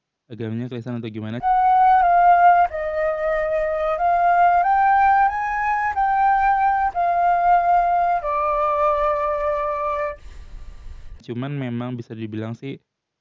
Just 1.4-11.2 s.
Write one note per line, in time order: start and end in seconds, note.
1.40 2.02 F#5
2.02 2.67 F5
2.70 3.97 D#5
3.97 4.63 F5
4.63 5.28 G5
5.28 5.93 G#5
5.94 6.92 G5
6.94 8.22 F5
8.22 10.17 D5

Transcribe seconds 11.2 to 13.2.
Cuman memang bisa dibilang sih